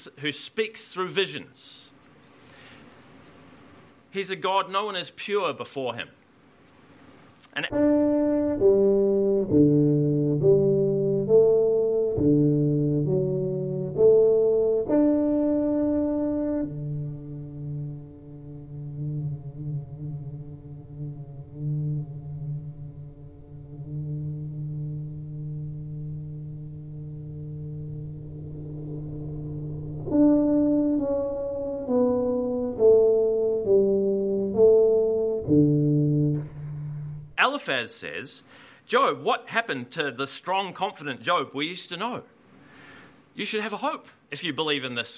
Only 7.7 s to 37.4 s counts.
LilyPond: \new Staff \with { instrumentName = "tuba" } { \time 4/4 \tempo 4 = 67 d'4 g4 d4 g4 | a4 d4 fis4 a4 | d'2 d2~ | d1~ |
d1~ | d1~ | d4 d'4 cis'4 b4 | a4 g4 a4 d4 | }